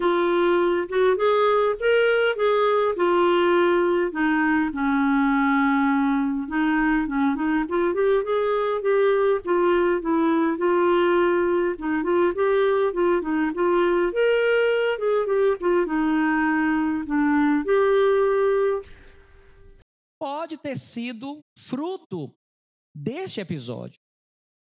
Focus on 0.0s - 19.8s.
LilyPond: \new Staff \with { instrumentName = "clarinet" } { \time 4/4 \tempo 4 = 102 f'4. fis'8 gis'4 ais'4 | gis'4 f'2 dis'4 | cis'2. dis'4 | cis'8 dis'8 f'8 g'8 gis'4 g'4 |
f'4 e'4 f'2 | dis'8 f'8 g'4 f'8 dis'8 f'4 | ais'4. gis'8 g'8 f'8 dis'4~ | dis'4 d'4 g'2 | }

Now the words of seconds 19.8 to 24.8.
pode ter sido fruto deste episódio.